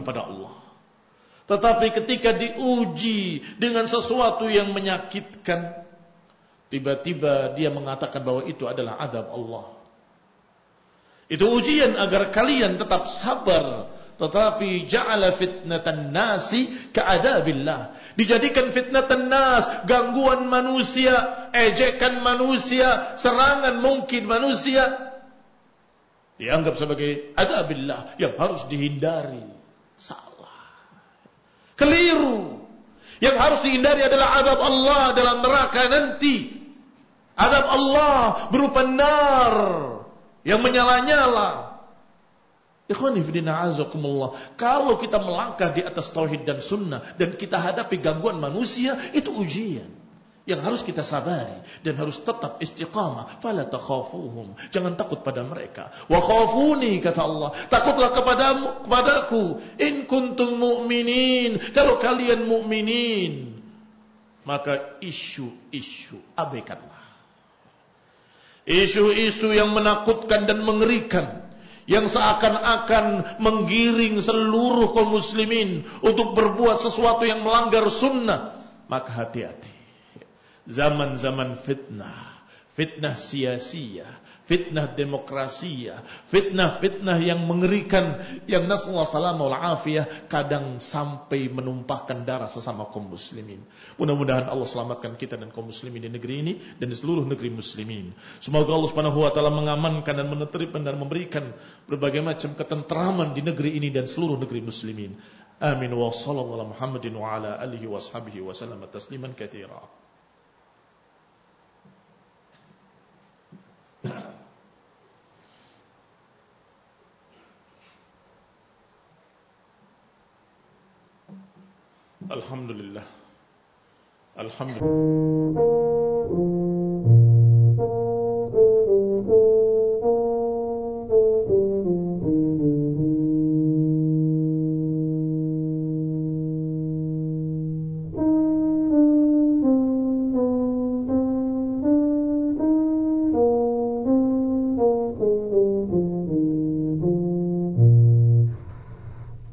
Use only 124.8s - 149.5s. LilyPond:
\new Staff \with { instrumentName = "tuba" } { \time 4/4 \tempo 4 = 81 dis4 ais4 f4 ais,4 | ais4 a8 g8 a4 ais4~ | ais8 a8 g8 f8 dis8 d8 dis4~ | dis1~ |
dis2 dis'4 d'4 | c'4 b4 c'4 d'4 | dis'4 ais4 c'4 ais8 gis8 | g8 f8 dis4 f4 ais,4 | }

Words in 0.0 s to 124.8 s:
pada Allah. Tetapi ketika diuji dengan sesuatu yang menyakitkan, Tiba-tiba dia mengatakan bahwa itu adalah azab Allah. Itu ujian agar kalian tetap sabar. Tetapi ja'ala fitnatan nasi ka'adabillah. Dijadikan fitnatan nas, gangguan manusia, ejekan manusia, serangan mungkin manusia. Dianggap sebagai adabillah yang harus dihindari. Salah. Keliru. Yang harus dihindari adalah adab Allah dalam neraka nanti. Adab Allah berupa nar yang menyala-nyala. Ikhwani fidina azakumullah. Kalau kita melangkah di atas tauhid dan sunnah dan kita hadapi gangguan manusia, itu ujian yang harus kita sabari dan harus tetap istiqamah. Fala takhafuhum. Jangan takut pada mereka. Wa khafuni kata Allah. Takutlah kepadamu kepadaku in kuntum mu'minin. Kalau kalian mukminin, maka isu-isu abaikanlah. Isu-isu yang menakutkan dan mengerikan yang seakan-akan menggiring seluruh kaum muslimin untuk berbuat sesuatu yang melanggar sunnah, maka hati-hati. Zaman-zaman fitnah, fitnah sia-sia, fitnah demokrasi, fitnah-fitnah yang mengerikan yang nasallahu salam wal afiyah kadang sampai menumpahkan darah sesama kaum muslimin. Mudah-mudahan Allah selamatkan kita dan kaum muslimin di negeri ini dan di seluruh negeri muslimin. Semoga Allah Subhanahu wa taala mengamankan dan menetripkan dan memberikan berbagai macam ketenteraman di negeri ini dan seluruh negeri muslimin. Amin wa sallallahu Muhammadin wa ala alihi wa ashabihi wa sallam tasliman katsira. الحمد لله الحمد